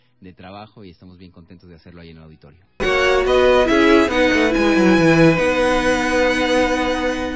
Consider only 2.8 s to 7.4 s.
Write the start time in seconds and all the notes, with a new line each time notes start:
2.80 A#3 F#4 C#5 F#5
3.25 B3 B4 D#5
3.65 C#4 E4 G#4 E5
4.08 B3 D#4 B4 F#5
4.33 A3
4.49 E4 G#5
4.56 G#3
4.76 F#3
4.98 E3
5.35 B3 D#4 F#5